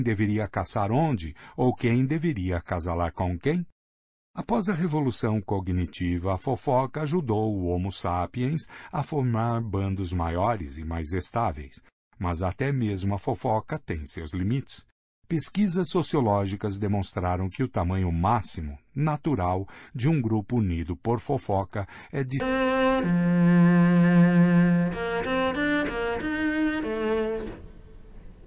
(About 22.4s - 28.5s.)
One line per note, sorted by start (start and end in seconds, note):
22.40 23.03 C4
23.03 24.92 F3
24.92 25.24 A#3
25.24 25.55 C4
25.55 25.86 D4
25.88 26.20 A#3
26.20 26.83 D#4
26.83 27.46 A3